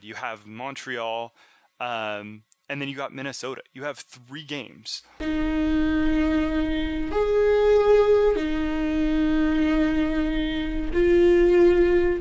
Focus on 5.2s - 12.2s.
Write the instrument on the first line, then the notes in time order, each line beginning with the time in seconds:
viola
5.20 D#4
7.11 G#4
8.35 D#4
10.93 F4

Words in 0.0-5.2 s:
You have Montreal, um, and then you got Minnesota. You have three games